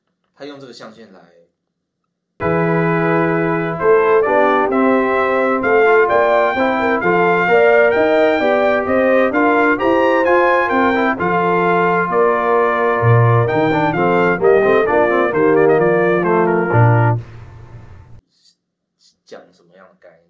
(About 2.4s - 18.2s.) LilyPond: <<
  \new Staff \with { instrumentName = "trumpet" } { \time 4/4 \tempo 4 = 130 b'2. c''4 | d''4 e''2 f''4 | g''2 f''2 | g''2 dis''4 f''4 |
ais''4 gis''4 g''4 f''4~ | f''4 d''2. | g''4 f''4 dis''4 d''4 | c''8 d''16 dis''16 d''4 c''8 ais'4. | }
  \new Staff \with { instrumentName = "horn" } { \time 4/4 gis'2. a'4 | g'2. a'4 | d''4 c''8 ais'8 a'4 d''4 | dis''4 d''4 c''4 ais'4 |
c''2 ais'4 a'4~ | a'4 ais'2.~ | ais'4 a'4 g'4 f'4 | g'4 f'2. | }
  \new Staff \with { instrumentName = "trombone" } { \time 4/4 e'1 | d'4 c'2~ c'8 f'8~ | f'4 e'4 f'4 ais'4~ | ais'4 g'2 f'4 |
g'4 f'4. e'8 f'4~ | f'1 | dis'8 d'8 c'4 ais8 c'8 d'8 c'8 | ais2 a4 d'4 | }
  \new Staff \with { instrumentName = "tuba" } { \time 4/4 e2. a4 | b4 c'2 a4 | ais4 c'4 f4 ais4 | dis'4 b4 c'4 d'4 |
e'4 f'4 c'4 f4~ | f4 ais2 ais,4 | dis4 f4 g8 a8 ais4 | dis4 f2 ais,4 | }
>>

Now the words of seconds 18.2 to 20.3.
讲什么样的概念？